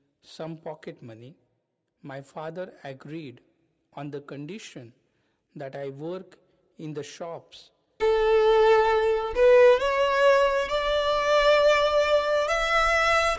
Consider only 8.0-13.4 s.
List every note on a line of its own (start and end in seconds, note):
8.00 9.34 A4
9.35 9.79 B4
9.79 10.69 C#5
10.69 12.48 D5
12.48 13.37 E5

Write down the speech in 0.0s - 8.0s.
some pocket money, my father agreed on the condition that I work in the shops